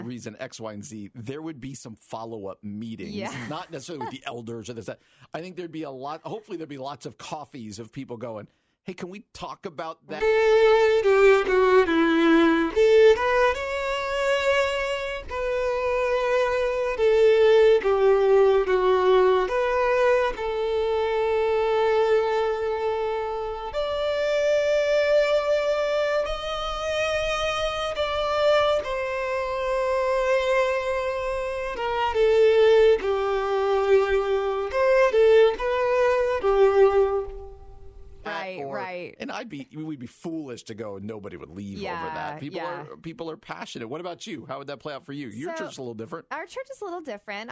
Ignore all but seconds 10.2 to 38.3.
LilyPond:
\new Staff \with { instrumentName = "violin" } { \time 4/4 \tempo 4 = 71 a'4 g'8 fis'8 e'4 a'8 b'8 | cis''2 b'2 | a'4 g'4 fis'4 b'4 | a'1 |
d''2. dis''4~ | dis''4 d''4 c''2~ | c''4. ais'8 a'4 g'4~ | g'4 c''8 a'8 b'4 g'4 | }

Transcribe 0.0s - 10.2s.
for reason X, Y, and Z," there would be some follow up meetings, Yeah. not necessarily with the elders or this. That. I think there'd be a lot. Hopefully, there'd be lots of coffees of people going. Hey, can we talk about that?